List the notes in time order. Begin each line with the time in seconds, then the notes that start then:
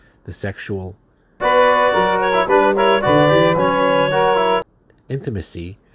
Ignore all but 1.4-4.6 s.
1.40 B3 F#4 B4 D5
1.91 F#3 A#4
2.21 C#5
2.32 E4
2.46 G3 D4 B4
2.75 E4 A#4 C#5
3.01 D3 F#4 B4 D5
3.28 E3 G4
3.56 F#3 C#4 C#5
4.10 F#4 A#4
4.35 E4